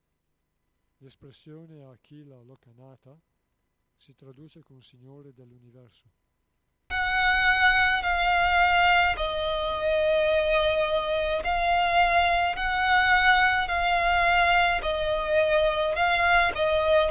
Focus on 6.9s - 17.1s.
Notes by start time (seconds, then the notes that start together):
6.90 F#5
8.02 F5
9.16 D#5
11.43 F5
12.56 F#5
13.68 F5
14.82 D#5
15.95 F5
16.55 D#5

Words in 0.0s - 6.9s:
L'espressione Akila Lokanata si traduce con Signore dell'universo.